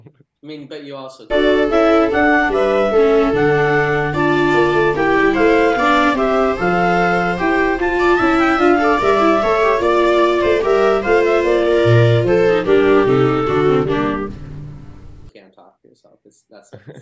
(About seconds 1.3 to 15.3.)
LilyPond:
<<
  \new Staff \with { instrumentName = "clarinet" } { \time 4/4 \tempo 4 = 148 d''4 e''4 fis''4 e''4~ | e''4 fis''2 a''4~ | a''4 g''4 f''2 | e''4 f''2 g''4 |
a''4. g''8 f''4 e''4~ | e''4 d''2 e''4 | f''8 e''8 d''2 c''4 | ais'4 a'2 g'4 | }
  \new Staff \with { instrumentName = "viola" } { \time 4/4 a'2. b'4 | a'2. d''4~ | d''4 g'4 c''4 d''4 | c''1~ |
c''8 d''8 e''4. d''4. | cis''4 d''4. c''8 ais'4 | c''4. ais'4. a'4 | g'2 fis'4 d'4 | }
  \new Staff \with { instrumentName = "viola" } { \time 4/4 fis'4 e'4 d'2 | cis'4 d'2 f'4~ | f'4 e'2 d'4 | g'4 a'2 g'4 |
f'4 e'4 f'8 a'8 ais'8 e'8 | a'8 g'8 f'2 g'4 | f'2.~ f'8 dis'8 | d'4 dis'4 d'8 c'8 ais4 | }
  \new Staff \with { instrumentName = "tuba" } { \time 4/4 d'4 cis'4 d'4 g4 | a4 d2 d'4 | ais8 a8 ais8 g8 a4 b4 | c'4 f2 e'4 |
f'4 cis'4 d'4 g4 | a4 ais4. a8 g4 | a4 ais4 ais,4 f4 | g4 c4 d4 g4 | }
>>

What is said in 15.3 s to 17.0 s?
can't talk to yourself. It's that's